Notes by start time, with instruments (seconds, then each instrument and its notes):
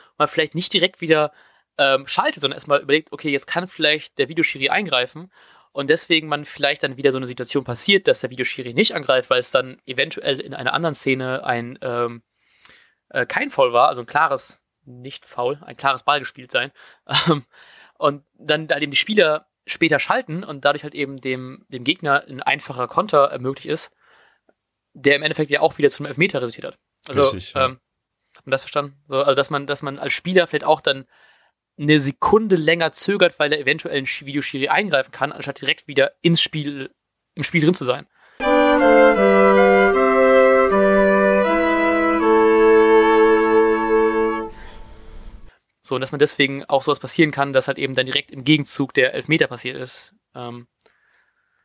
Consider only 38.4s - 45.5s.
38.40 bassoon B3, clarinet D4, violin D5, trumpet G5
38.79 bassoon A3, violin C5, trumpet F5
39.14 bassoon G3, clarinet G4, violin B4, trumpet E5
39.56 trumpet F5
39.92 bassoon C4, violin C5, trumpet E5
40.70 bassoon G3, violin B4, trumpet D5
41.43 bassoon G#3, clarinet E4, trumpet E5
42.19 bassoon A3, violin A4, trumpet C#5